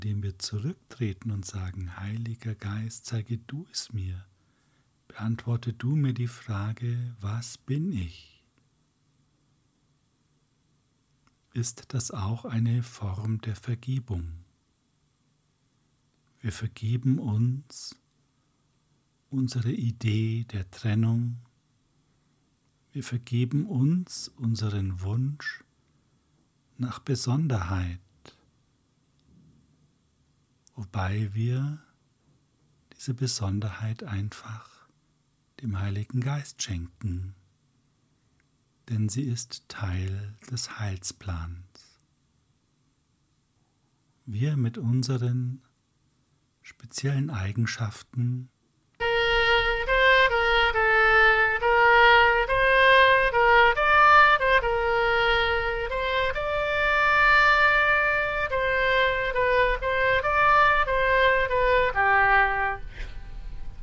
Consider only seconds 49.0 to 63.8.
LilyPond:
\new Staff \with { instrumentName = "oboe" } { \time 4/4 \tempo 4 = 139 ais'2 c''4 ais'4 | a'2 ais'2 | c''2 ais'4 d''4~ | d''8 c''8 ais'2. |
c''4 d''2.~ | d''2 c''2 | b'4 c''4 d''4. c''8~ | c''4 b'4 g'2 | }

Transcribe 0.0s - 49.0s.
dem wir zurücktreten und sagen, Heiliger Geist, zeige du es mir, beantworte du mir die Frage, was bin ich? Ist das auch eine Form der Vergebung? Wir vergeben uns unsere Idee der Trennung, wir vergeben uns unseren Wunsch nach Besonderheit, wobei wir diese Besonderheit einfach dem Heiligen Geist schenken, denn sie ist Teil des Heilsplans. Wir mit unseren speziellen Eigenschaften